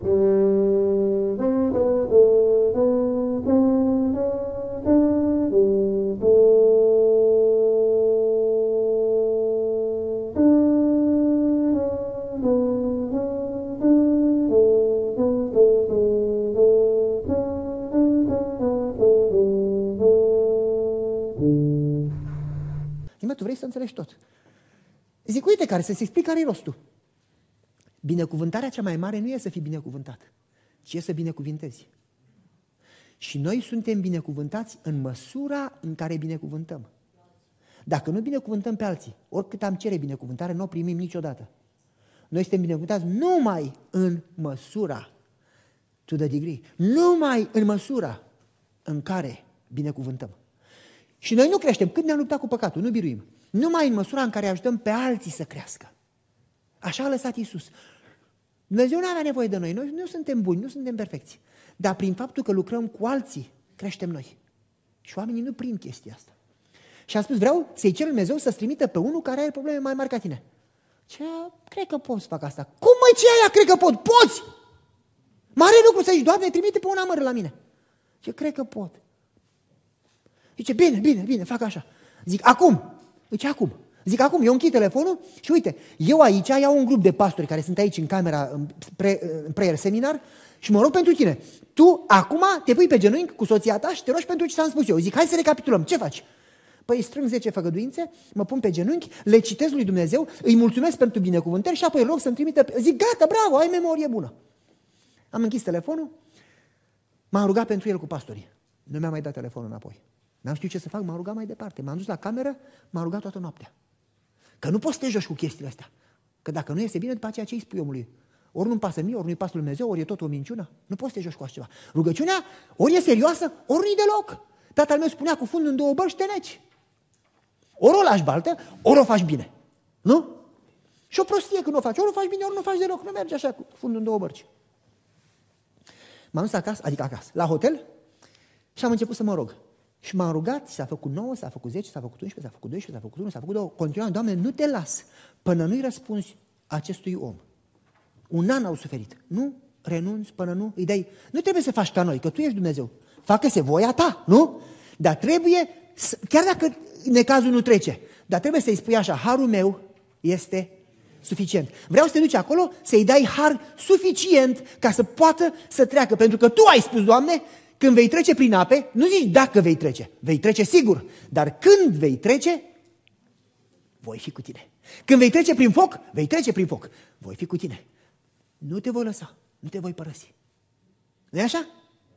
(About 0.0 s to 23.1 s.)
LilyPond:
\new Staff \with { instrumentName = "tuba" } { \time 4/4 \tempo 4 = 87 g2 c'8 b8 a4 | b4 c'4 cis'4 d'4 | g4 a2.~ | a2. d'4~ |
d'4 cis'4 b4 cis'4 | d'4 a4 b8 a8 gis4 | a4 cis'4 d'8 cis'8 b8 a8 | g4 a2 d4 | }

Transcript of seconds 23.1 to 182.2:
Zic, tu vrei să înțelegi tot. Zic, uite care, să-ți explic care e rostul. Binecuvântarea cea mai mare nu e să fii binecuvântat, ci e să binecuvintezi. Și noi suntem binecuvântați în măsura în care binecuvântăm. Dacă nu binecuvântăm pe alții, oricât am cere binecuvântare, nu o primim niciodată. Noi suntem binecuvântați numai în măsura, to the degree, numai în măsura în care binecuvântăm. Și noi nu creștem. Când ne-am luptat cu păcatul, nu biruim. Numai în măsura în care ajutăm pe alții să crească. Așa a lăsat Isus. Dumnezeu nu avea nevoie de noi. Noi nu suntem buni, nu suntem perfecți. Dar prin faptul că lucrăm cu alții, creștem noi. Și oamenii nu prind chestia asta. Și a spus, vreau să-i cer Dumnezeu să-ți trimită pe unul care are probleme mai mari ca tine. Ce? Cred că pot să fac asta. Cum mă, ce aia? Cred că pot. Poți! Mare lucru să zici, Doamne, trimite pe un amăr la mine. Ce? Cred că pot. Zice, bine, bine, bine, fac așa. Zic, acum. Zice, acum. Zic, acum, eu închid telefonul și uite, eu aici iau un grup de pastori care sunt aici în camera, în, pre, în prayer seminar și mă rog pentru tine. Tu acum te pui pe genunchi cu soția ta și te rogi pentru ce ți-am spus eu. Zic, hai să recapitulăm. Ce faci? Păi strâng 10 făgăduințe, mă pun pe genunchi, le citesc lui Dumnezeu, îi mulțumesc pentru binecuvântări și apoi rog să-mi trimită... Zic, gata, bravo, ai memorie bună. Am închis telefonul, m-am rugat pentru el cu pastorii. Nu mi-a mai dat telefonul înapoi. N-am știut ce să fac, m-am rugat mai departe. M-am dus la cameră, m-am rugat toată noaptea. Că nu poți să te joci cu chestiile astea. Că dacă nu este bine, după aceea ce îi spui omului? Ori nu-mi pasă mie, ori nu-i pasă lui Dumnezeu, ori e tot o minciună. Nu poți să te joci cu așa ceva. Rugăciunea ori e serioasă, ori nu-i deloc. Tatăl meu spunea cu fundul în două bărci, te neci. Ori o lași baltă, ori o faci bine. Nu? Și o prostie când o faci. Ori o faci bine, ori nu o faci deloc. Nu merge așa cu fundul în două bărci. M-am dus acasă, adică acasă, la hotel și am început să mă rog. Și m-am rugat, s-a făcut 9, s-a făcut 10, s-a făcut 11, s-a făcut 12, s-a făcut 1, s-a făcut 2. Continuam, Doamne, nu te las până nu-i răspunzi acestui om. Un an au suferit. Nu renunți până nu îi dai. Nu trebuie să faci ca noi, că tu ești Dumnezeu. Facă-se voia ta, nu? Dar trebuie, chiar dacă necazul nu trece, dar trebuie să-i spui așa, harul meu este suficient. Vreau să te duci acolo, să-i dai har suficient ca să poată să treacă. Pentru că tu ai spus, Doamne, când vei trece prin ape, nu zici dacă vei trece, vei trece sigur. Dar când vei trece, voi fi cu tine. Când vei trece prin foc, vei trece prin foc. Voi fi cu tine. Nu te voi lăsa, nu te voi părăsi. nu așa?